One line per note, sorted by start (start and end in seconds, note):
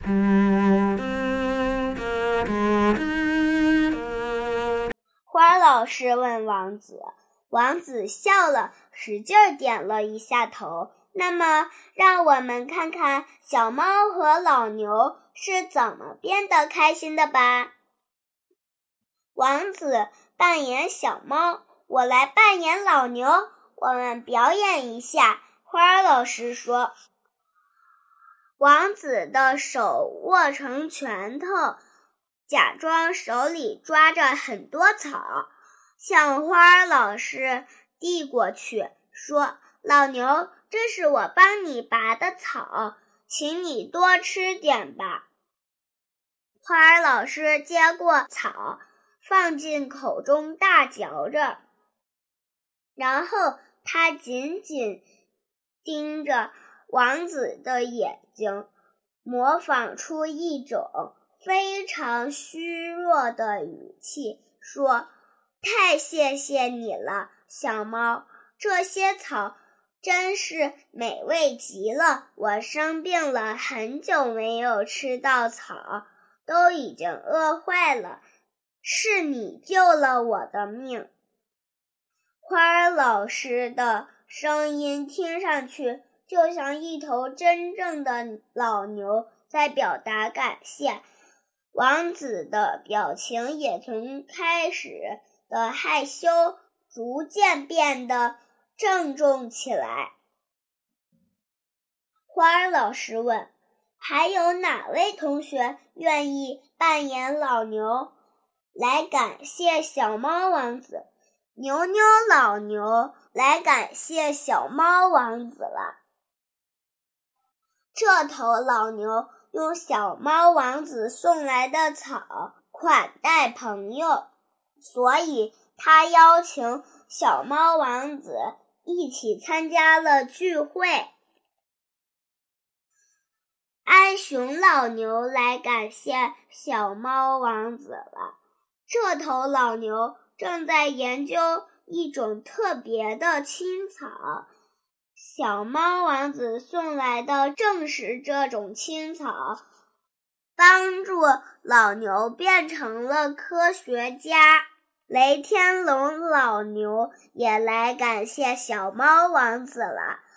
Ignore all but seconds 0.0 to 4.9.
0.05 0.97 G3
0.97 1.96 C4
1.97 2.46 A#3
2.46 2.96 G#3
2.97 3.92 D#4
3.92 4.90 A#3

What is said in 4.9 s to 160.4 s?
花老师问王子。王子笑了，使劲点了一下头。那么，让我们看看小猫和老牛是怎么变得开心的吧。王子扮演小猫，我来扮演老牛。我们表演一下。花儿老师说：“王子的手握成拳头，假装手里抓着很多草，向花儿老师递过去，说：‘老牛，这是我帮你拔的草，请你多吃点吧。’花儿老师接过草。”放进口中大嚼着，然后他紧紧盯着王子的眼睛，模仿出一种非常虚弱的语气说：“太谢谢你了，小猫，这些草真是美味极了。我生病了很久，没有吃到草，都已经饿坏了。”是你救了我的命，花儿老师的声音听上去就像一头真正的老牛在表达感谢。王子的表情也从开始的害羞逐渐变得郑重起来。花儿老师问：“还有哪位同学愿意扮演老牛？”来感谢小猫王子，牛牛老牛来感谢小猫王子了。这头老牛用小猫王子送来的草款待朋友，所以他邀请小猫王子一起参加了聚会。安熊老牛来感谢小猫王子了。这头老牛正在研究一种特别的青草，小猫王子送来的正是这种青草，帮助老牛变成了科学家。雷天龙老牛也来感谢小猫王子了。